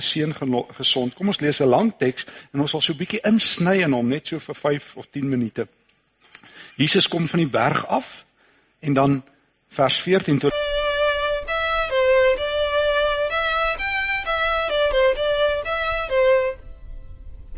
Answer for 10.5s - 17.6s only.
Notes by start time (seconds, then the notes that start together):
10.50 D5
11.47 E5
11.90 C5
12.37 D5
13.29 E5
13.78 G5
14.25 E5
14.69 D5
14.91 C5
15.16 D5
15.64 E5
16.09 C5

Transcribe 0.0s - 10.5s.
seun gesond kom ons lees 'n lang teks en ons sal so 'n bietjie insny in hom net so vir 5 of 10 minute Jesus kom van die berg af en dan vers 14 toe